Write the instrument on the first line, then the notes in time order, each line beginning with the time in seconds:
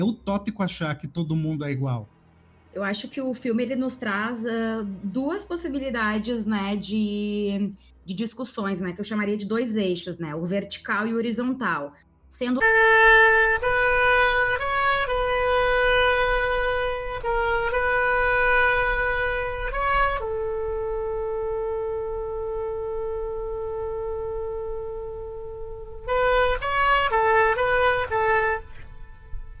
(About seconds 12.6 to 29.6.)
oboe
12.60 A4
13.61 B4
14.59 C#5
15.08 B4
17.23 A#4
17.71 B4
19.72 C#5
20.20 A4
26.07 B4
26.61 C#5
27.10 A4
27.56 B4
28.10 A4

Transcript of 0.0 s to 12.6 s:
utópico achar que todo mundo é igual. Eu acho que o filme ele nos traz uh, duas possibilidades, né, de, de discussões, né, que eu chamaria de dois eixos, né, o vertical e o horizontal. Sendo